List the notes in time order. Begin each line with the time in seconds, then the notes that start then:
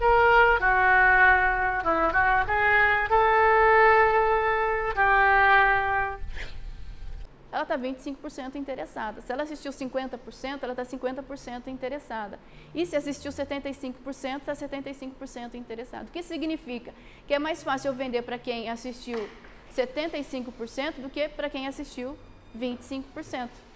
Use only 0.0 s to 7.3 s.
0.00 A#4
0.60 F#4
1.83 E4
2.13 F#4
2.47 G#4
3.09 A4
4.95 G4